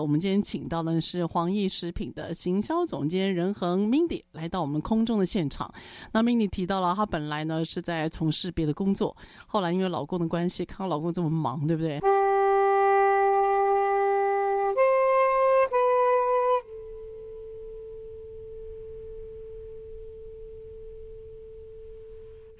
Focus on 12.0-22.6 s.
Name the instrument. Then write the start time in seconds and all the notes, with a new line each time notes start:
saxophone
12.01 G4
14.75 C5
15.70 B4
16.62 A4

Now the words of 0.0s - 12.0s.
我们今天请到的是黄义食品的行销总监任恒 Mindy 来到我们空中的现场。那 Mindy 提到了，她本来呢是在从事别的工作，后来因为老公的关系，看到老公这么忙，对不对？